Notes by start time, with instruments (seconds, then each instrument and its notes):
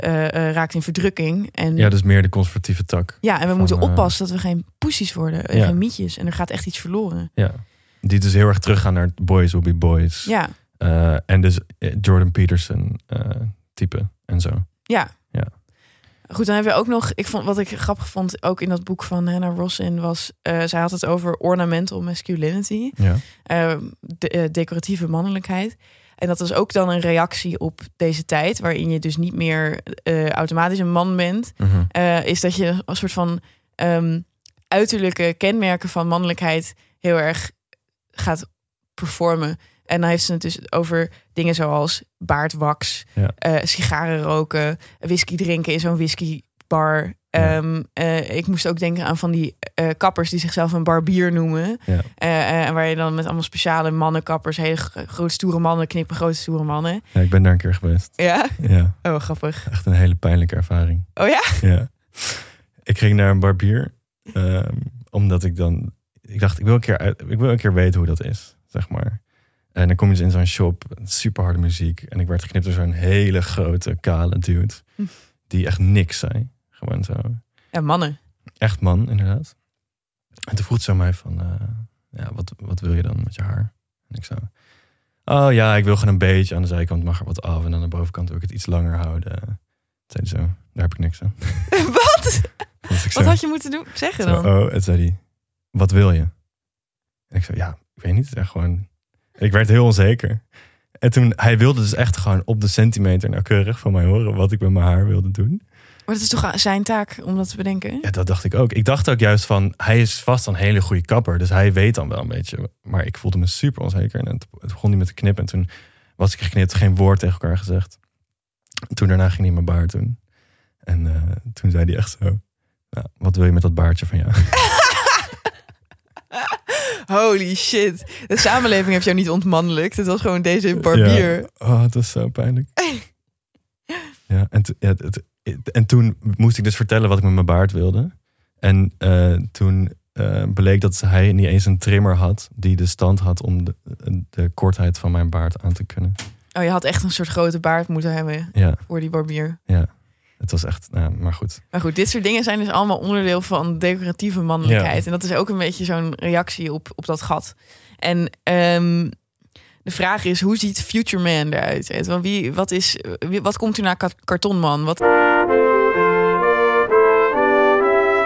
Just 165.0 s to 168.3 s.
165.00 tuba A#3, trombone D4, horn F4, trumpet A#4
165.47 tuba A3, trombone C4, trumpet C5
165.70 horn G4
165.93 tuba F3, trombone F4, horn A4
166.37 tuba A#3, horn A#4, trumpet D5
166.88 tuba A3, trombone E4, horn A4, trumpet C5
167.31 tuba B3, trombone D4, horn G4, trumpet D5
167.79 tuba C#4, trombone E4, trumpet E5